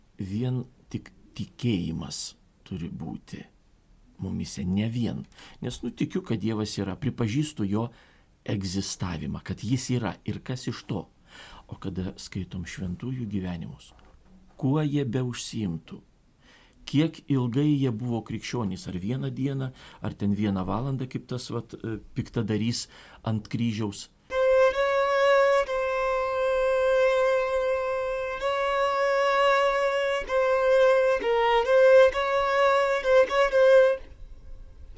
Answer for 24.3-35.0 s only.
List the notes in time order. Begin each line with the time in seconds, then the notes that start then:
24.30 C5
24.74 C#5
25.66 C5
28.40 C#5
30.27 C5
31.22 A#4
31.65 C5
32.13 C#5
33.03 C5
33.28 C#5
33.51 C5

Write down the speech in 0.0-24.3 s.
vien tik tikėjimas turi būti mumise, ne vien. Nes nutikiu, kad Dievas yra, pripažįstu jo egzistavimą, kad jis yra ir kas iš to. O kada skaitom šventųjų gyvenimus, kuo jie be užsiimtų, kiek ilgai jie buvo krikščionys, ar vieną dieną, ar ten vieną valandą, kaip tas vat, e, piktadarys ant kryžiaus,